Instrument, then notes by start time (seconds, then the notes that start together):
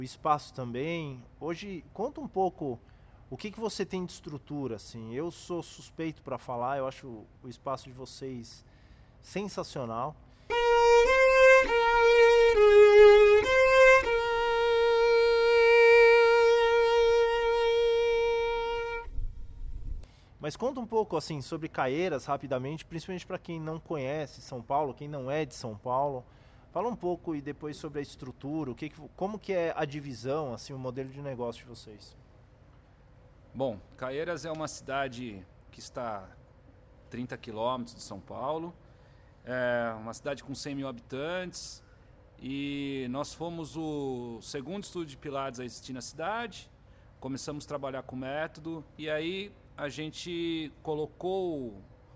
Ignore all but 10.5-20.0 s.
violin
10.50 A#4
11.06 C5
11.67 A#4
12.54 G#4
13.44 C5
14.04 A#4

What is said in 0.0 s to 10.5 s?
espaço também. Hoje, conta um pouco o que, que você tem de estrutura. Assim. Eu sou suspeito para falar, eu acho o espaço de vocês sensacional.